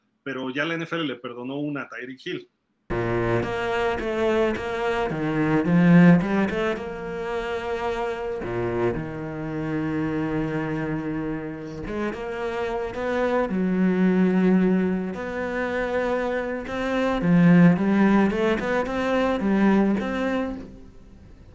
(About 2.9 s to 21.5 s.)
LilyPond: \new Staff \with { instrumentName = "cello" } { \time 4/4 \tempo 4 = 109 ais,4 ais4 a4 ais4 | dis4 f4 g8 a8 ais4~ | ais2 ais,4 dis4~ | dis1~ |
dis16 gis8 ais4. b4 fis8.~ | fis2~ fis16 b4.~ b16~ | b4 c'4 f4 g4 | a8 b8 c'4 g4 c'4 | }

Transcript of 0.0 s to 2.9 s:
Pero ya la NFL le perdonó una a Tyreek Hill